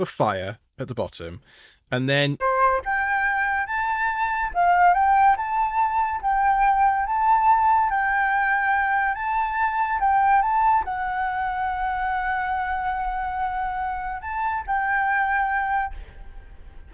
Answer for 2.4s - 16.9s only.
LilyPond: \new Staff \with { instrumentName = "flute" } { \time 4/4 \tempo 4 = 142 c''4 g''2 a''4~ | a''4 f''4 g''4 a''4~ | a''4 g''2 a''4~ | a''4 g''2. |
a''2 g''4 a''4 | fis''1~ | fis''1 | a''4 g''2. | }